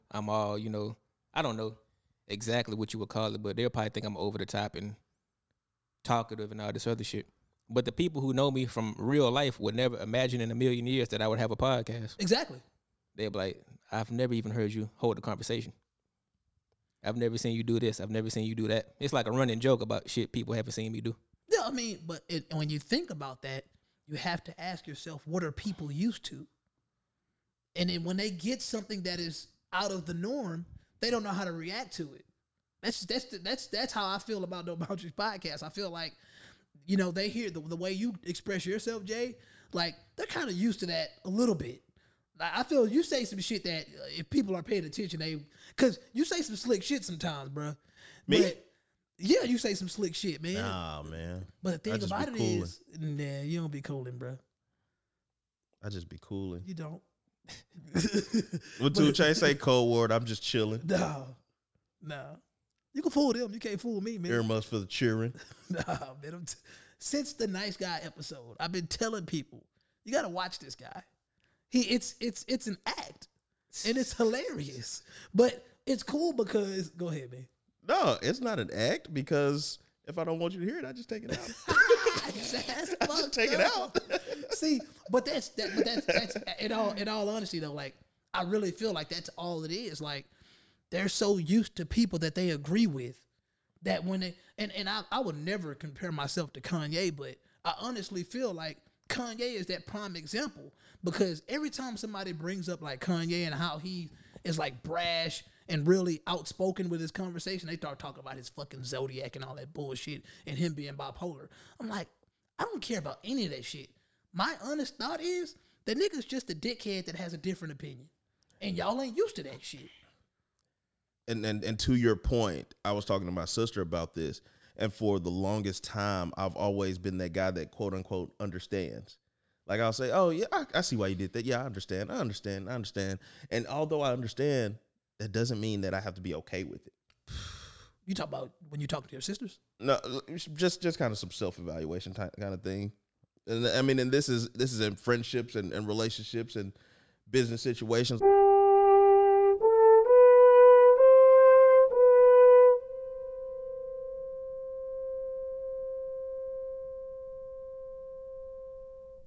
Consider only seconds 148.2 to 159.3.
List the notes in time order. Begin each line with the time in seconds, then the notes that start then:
148.20 G4
149.61 A4
150.05 B4
150.97 C5
151.90 B4
152.79 C5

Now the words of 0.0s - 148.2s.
I'm all, you know, I don't know exactly what you would call it, but they'll probably think I'm over the top and talkative and all this other shit. But the people who know me from real life would never imagine in a million years that I would have a podcast. Exactly. They'll be like, I've never even heard you hold a conversation. I've never seen you do this. I've never seen you do that. It's like a running joke about shit people haven't seen me do. Yeah, I mean, but it, when you think about that, you have to ask yourself, what are people used to? And then when they get something that is out of the norm, they don't know how to react to it. That's that's that's that's how I feel about No Boundaries podcast. I feel like, you know, they hear the, the way you express yourself, Jay. Like they're kind of used to that a little bit. Like, I feel you say some shit that uh, if people are paying attention, they because you say some slick shit sometimes, bro. Me? But, yeah, you say some slick shit, man. Nah, man. but the thing about it cooling. is, nah, you don't be cooling, bro. I just be cooling. You don't. When 2 Chainz say cold word, I'm just chilling. No, no. You can fool them. You can't fool me, man. Earmuffs for the cheering. Nah, man. T- since the nice guy episode, I've been telling people you got to watch this guy. He it's it's it's an act, and it's hilarious. But it's cool because go ahead, man. No, it's not an act because if I don't want you to hear it, I just take it out. Fucked take it out. See, but that's that. But that's that's in all in all honesty though. Like I really feel like that's all it is. Like they're so used to people that they agree with that when they and and I I would never compare myself to Kanye, but I honestly feel like Kanye is that prime example because every time somebody brings up like Kanye and how he is like brash and really outspoken with his conversation, they start talking about his fucking zodiac and all that bullshit and him being bipolar. I'm like, I don't care about any of that shit. My honest thought is the nigga's just a dickhead that has a different opinion. And y'all ain't used to that shit. And, and and to your point, I was talking to my sister about this, and for the longest time, I've always been that guy that quote unquote understands. Like I'll say, "Oh yeah, I, I see why you did that. Yeah, I understand. I understand. I understand." And although I understand, that doesn't mean that I have to be okay with it. You talk about when you talk to your sisters? No, just just kind of some self evaluation kind of thing. And I mean, and this is this is in friendships and, and relationships and business situations.